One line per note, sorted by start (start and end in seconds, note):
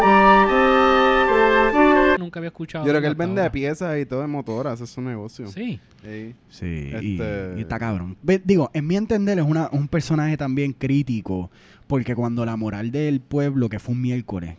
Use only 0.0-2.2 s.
0.00 0.48 G3
0.00 1.72 G4
0.00 0.46 D5
0.00 0.45 A#5
0.45 1.28 C4
0.45 1.26 D#5
0.45 2.17 A5
1.26 1.71 A3
1.26 1.72 C5
1.71 2.17 D4
1.71 2.17 F#4
1.71 1.95 D5
1.95 2.17 C5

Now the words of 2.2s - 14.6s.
Nunca había escuchado. Yo creo que él vende ahora. piezas y todo de motoras, ese es su negocio. Sí. Sí, y- Este- y, está cabrón. Ve- digo, en mi entender es una, un personaje también crítico, porque cuando la moral del pueblo, que fue un miércoles,